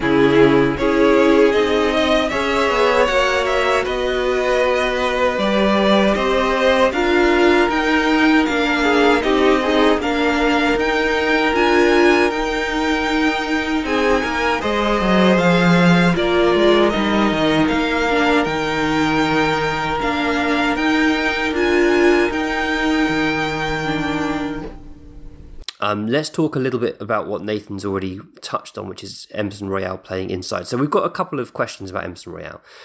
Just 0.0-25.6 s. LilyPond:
<<
  \new Staff \with { instrumentName = "violin" } { \time 4/4 \tempo 4 = 78 gis'4 cis''4 dis''4 e''4 | fis''8 e''8 dis''2 d''4 | dis''4 f''4 g''4 f''4 | dis''4 f''4 g''4 gis''4 |
g''2 gis''4 dis''4 | f''4 d''4 dis''4 f''4 | g''2 f''4 g''4 | gis''4 g''2. | }
  \new Staff \with { instrumentName = "violin" } { \time 4/4 e'4 gis'4. dis''8 cis''4~ | cis''4 b'2. | c''4 ais'2~ ais'8 gis'8 | g'8 dis'8 ais'2.~ |
ais'2 gis'8 ais'8 c''4~ | c''4 ais'2.~ | ais'1~ | ais'1 | }
  \new Staff \with { instrumentName = "viola" } { \time 4/4 cis'4 e'4 dis'4 gis'4 | fis'2. g'4~ | g'4 f'4 dis'4 d'4 | dis'8 gis'8 d'4 dis'4 f'4 |
dis'2. gis'4~ | gis'4 f'4 dis'4. d'8 | dis'2 d'4 dis'4 | f'4 dis'2 d'4 | }
  \new Staff \with { instrumentName = "cello" } { \time 4/4 cis4 cis'4 c'4 cis'8 b8 | ais4 b2 g4 | c'4 d'4 dis'4 ais4 | c'4 ais4 dis'4 d'4 |
dis'2 c'8 ais8 gis8 fis8 | f4 ais8 gis8 g8 dis8 ais4 | dis2 ais4 dis'4 | d'4 dis'4 dis2 | }
>>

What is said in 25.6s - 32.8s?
Um, let's talk a little bit about what Nathan's already touched on, which is Emerson Royal playing inside. So we've got a couple of questions about Emerson Royal.